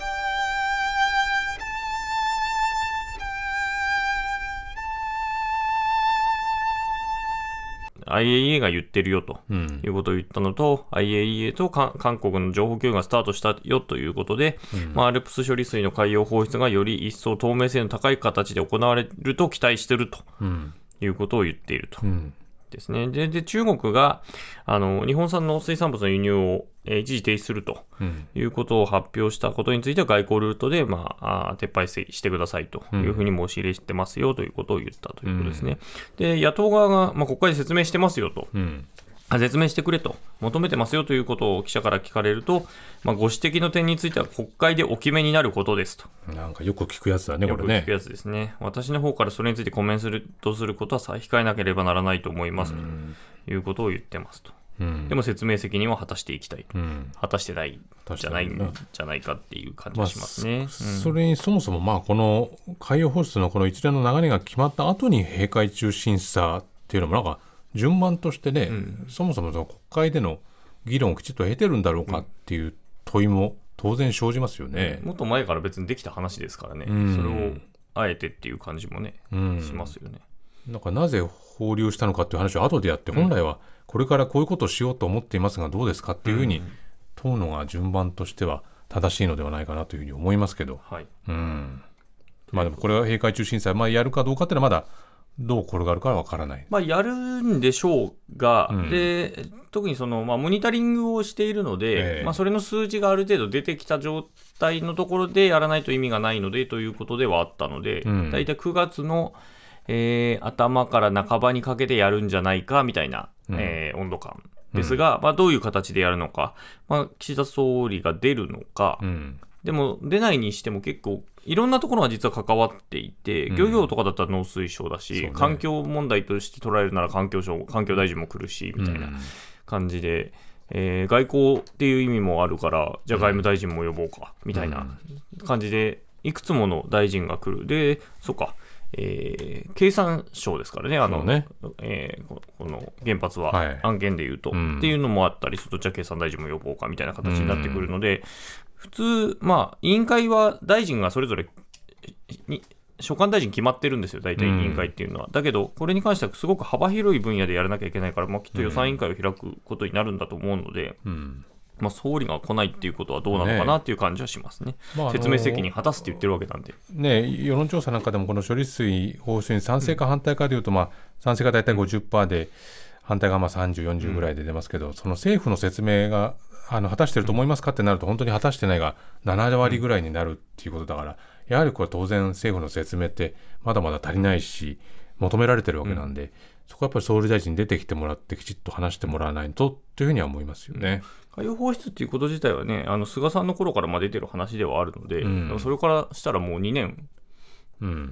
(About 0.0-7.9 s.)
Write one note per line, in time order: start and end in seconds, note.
0.00 1.58 G5
1.59 3.17 A5
3.19 4.75 G5
4.75 7.88 A5